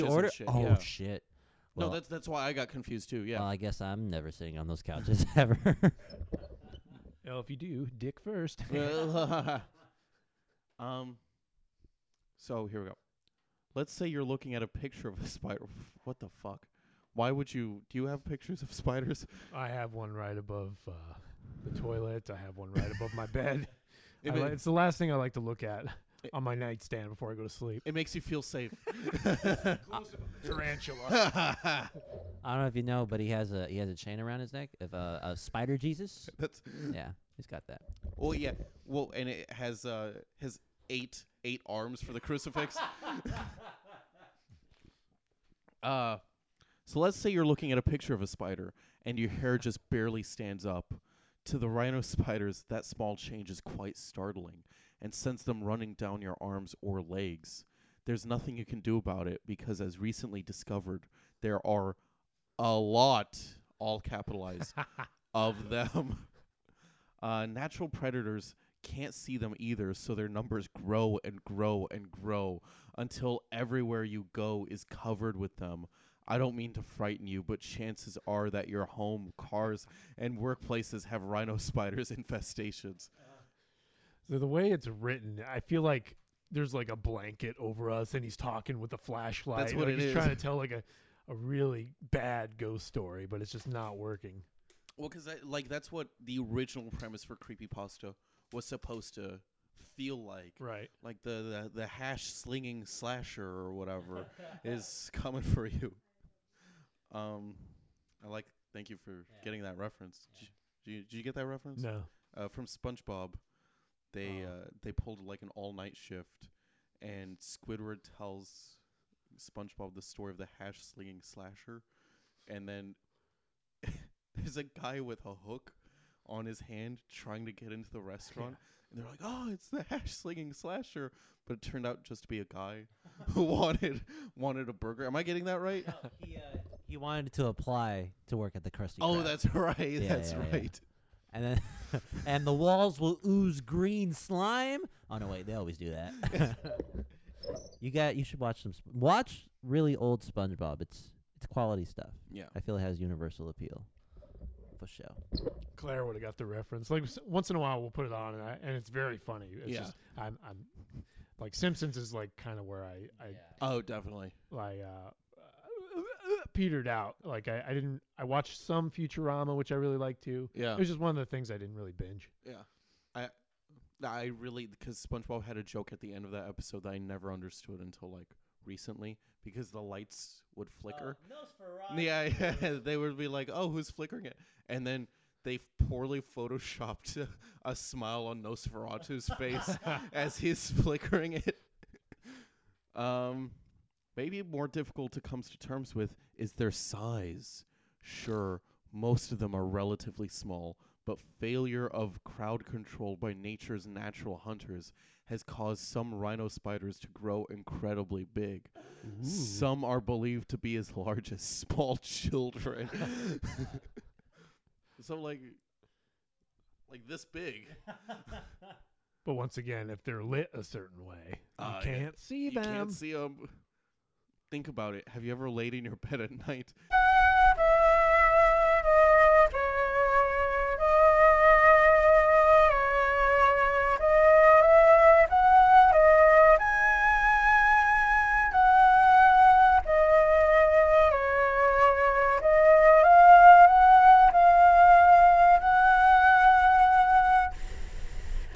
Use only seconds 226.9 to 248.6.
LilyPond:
\new Staff \with { instrumentName = "flute" } { \time 4/4 \tempo 4 = 93 fis''4 e''2 dis''4 | cis''2 dis''2~ | dis''4 cis''2 dis''4 | e''4 fis''4 dis''4 gis''4~ |
gis''2 fis''2 | dis''2 cis''2 | dis''4 f''4 fis''4 f''4~ | f''4 fis''2. | }